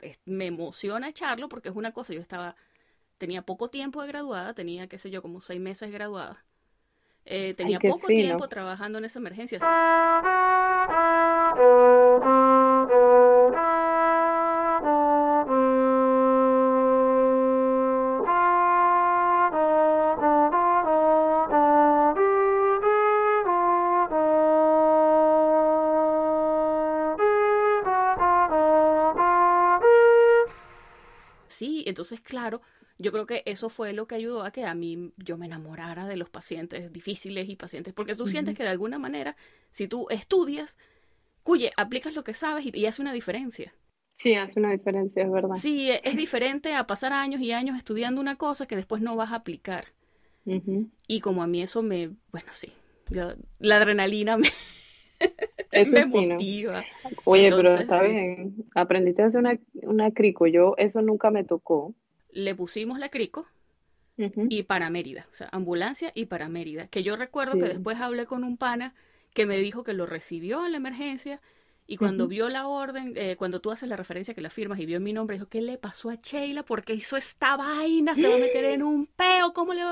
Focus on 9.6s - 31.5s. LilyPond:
\new Staff \with { instrumentName = "trombone" } { \time 4/4 \tempo 4 = 92 e'4 fis'4 e'4 b4 | c'4 b4 e'2 | d'4 c'2.~ | c'4~ c'16 f'2 dis'8.~ |
dis'16 d'8 f'8 dis'4 d'4 g'8.~ | g'16 gis'4 f'4 dis'4.~ dis'16~ | dis'2. gis'4 | fis'8 f'8 dis'4 f'4 ais'4 | }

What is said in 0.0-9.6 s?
me emociona echarlo porque es una cosa. Yo estaba, tenía poco tiempo de graduada, tenía, qué sé yo, como seis meses graduada. Eh, tenía poco tiempo trabajando en esa emergencia.